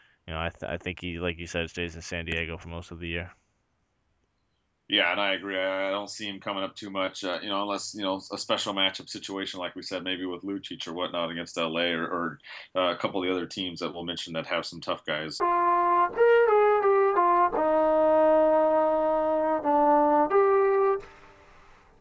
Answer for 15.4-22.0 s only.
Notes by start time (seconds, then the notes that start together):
15.40 F4
16.16 A#4
16.47 G#4
16.82 G4
17.15 F4
17.56 D#4
19.63 D4
20.30 G4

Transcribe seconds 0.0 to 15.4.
you know, I th- I think he like you said stays in San Diego for most of the year. Yeah, and I agree. I don't see him coming up too much, uh, you know, unless you know a special matchup situation like we said, maybe with Lucic or whatnot against LA or, or uh, a couple of the other teams that we'll mention that have some tough guys